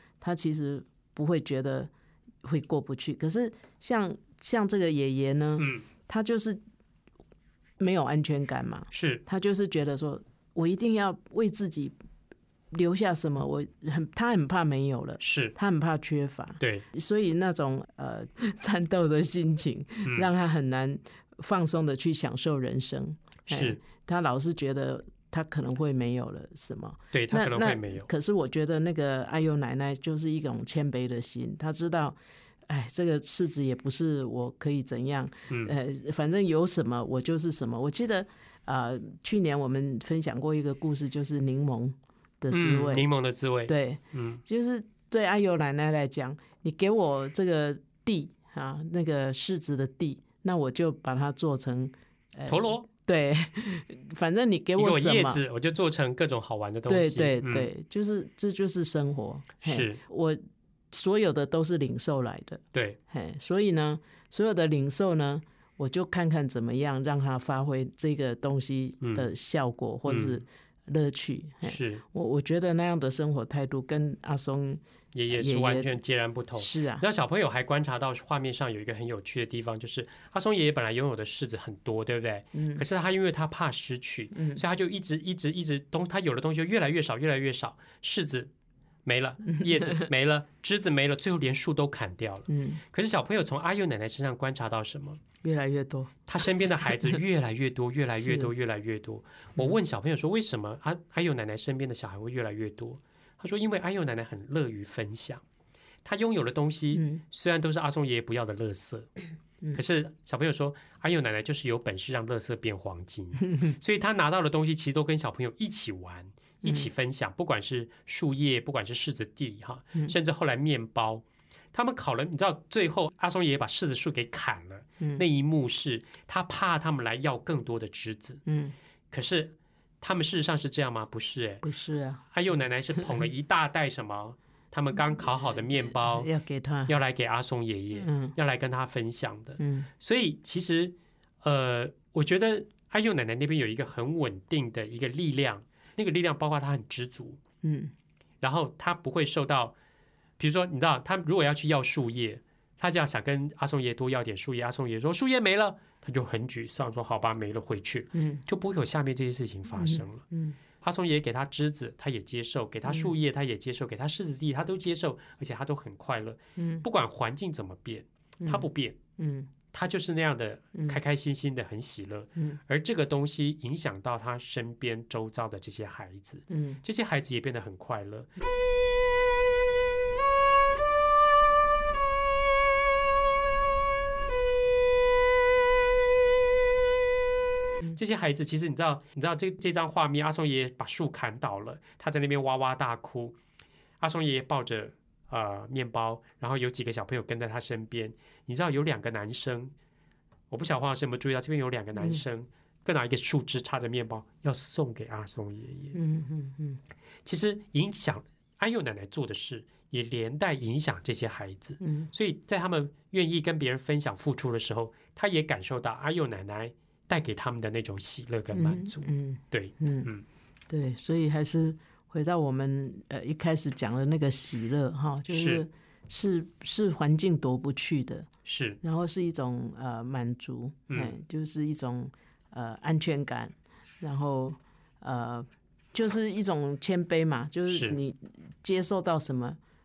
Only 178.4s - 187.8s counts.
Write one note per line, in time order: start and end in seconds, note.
178.42 180.18 B4
180.18 180.76 C#5
180.77 181.93 D5
181.93 184.29 C#5
184.29 187.81 B4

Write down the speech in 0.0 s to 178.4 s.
他其实不会觉得会过不去。可是像像这个爷爷呢，嗯，他就是没有安全感嘛，是他就是觉得说我一定要为自己留下什么，我很他很怕没有了，是，他很怕缺乏，对，所以那种呃战斗的心情，嗯。让他很难放松的去享受人生。是。哎他老是觉得他可能会没有了什么，对他可能那会没有，可是我觉得那个阿优奶奶就是一种谦卑的心，他知道，哎，这个世子也不是我可以怎样，嗯。呃，反正有什么我就是什么。我记得呃，去年我们分享过一个故事，就是柠檬的滋味，嗯，柠檬的滋味，，对，嗯，就是对阿尤奶奶来讲，你给我这个地啊，那个柿子的地，那我就把它做成陀螺，对，反正你给我什么，叶子，我就做成各种好玩的东西，对，对对，就是这就是生活。是。我所有的都是零售来的，对，嘿，所以呢，所有的零售呢，我就看看怎么样让它发挥这个东西的效果、或者是乐趣。是我我觉得那样的生活态度跟阿松爷爷是完全截然不同。是啊，然后小朋友还观察到画面上有一个很有趣的地方，就是阿松爷爷本来拥有的柿子很多，对不对？嗯可是他因为他怕失去，所以他就一直一直一直东，他有的东西就越来越少，越来越少，柿子没了， 叶子没了，枝子没了，最后连树都砍掉了。嗯，可是小朋友从阿佑奶奶身上观察到什么？越来越多，他身边的孩子 越来越多，越来越多，越来越多。我问小朋友说，为什么阿阿佑奶奶身边的小孩会越来越多？他说，因为阿佑奶奶很乐于分享，他拥有的东西嗯虽然都是阿松爷爷不要的垃圾。可是小朋友说，阿佑奶奶就是有本事让垃圾变黄金，所以他拿到的东西其实都跟小朋友一起玩、一起分享，不管是树叶，不管是柿子地哈，甚至后来面包，他们烤了，你知道最后阿松爷爷把柿子树给砍了，那一幕是他怕他们来要更多的枝子，嗯，可是他们事实上是这样吗？不是、哎，不是啊，阿佑奶奶是捧了一大袋什么，他们刚烤好的面包，要给他，要来给阿松爷爷，嗯。要来跟他分享的。嗯。所以其实，呃，我觉得阿佑奶奶那边有一个很稳定的一个力量，那个力量包括他很知足，嗯。然后他不会受到，比如说你知道，他如果要去要树叶，他这样想跟阿松爷多要点树叶，阿松爷说树叶没了，他就很沮丧，说好吧，没了回去，嗯。就不会有下面这些事情发生了。嗯阿松爷爷给他枝子，他也接受；给他树叶，他也接受；给他柿子地，他都接受，而且他都很快乐。嗯。不管环境怎么变，他不变，嗯他就是那样的开开心心的，很喜乐。嗯而这个东西影响到他身边周遭的这些孩子，嗯这些孩子也变得很快乐。